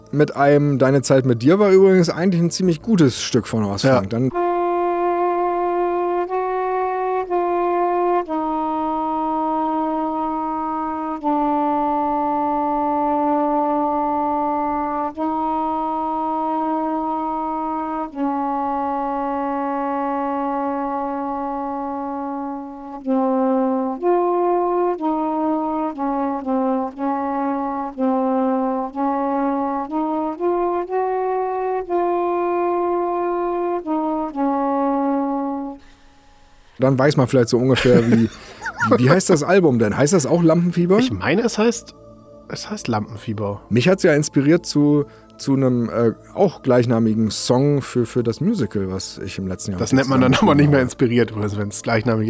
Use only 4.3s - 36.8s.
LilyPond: \new Staff \with { instrumentName = "saxophone" } { \time 4/4 \tempo 4 = 61 f'2 fis'4 f'4 | dis'2. d'4~ | d'2. dis'4~ | dis'2 cis'2~ |
cis'2. c'4 | f'4 dis'4 cis'8 c'8 cis'4 | c'4 cis'4 dis'8 f'8 fis'4 | f'2 dis'8 cis'4. | }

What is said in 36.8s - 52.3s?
dann weiß man vielleicht so ungefähr, wie, wie, wie heißt das Album denn? Heißt das auch Lampenfieber? Ich meine, es heißt. Es heißt Lampenfieber. Mich hat es ja inspiriert zu zu einem äh, auch gleichnamigen Song für, für das Musical, was ich im letzten Jahr Das nennt man dann aber nicht mehr inspiriert, wenn es gleichnamig